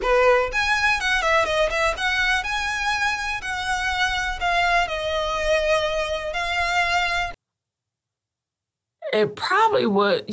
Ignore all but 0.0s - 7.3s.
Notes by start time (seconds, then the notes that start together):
0.02 B4
0.52 G#5
1.00 F#5
1.22 E5
1.45 D#5
1.70 E5
1.97 F#5
2.43 G#5
3.41 F#5
4.40 F5
4.87 D#5
6.33 F5